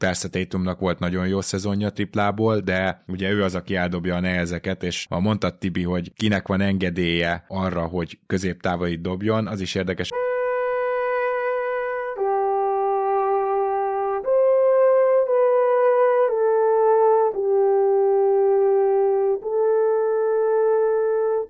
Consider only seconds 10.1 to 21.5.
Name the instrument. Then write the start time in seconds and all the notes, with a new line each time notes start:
horn
10.10 B4
12.16 G4
14.24 C5
15.26 B4
16.28 A4
17.34 G4
19.42 A4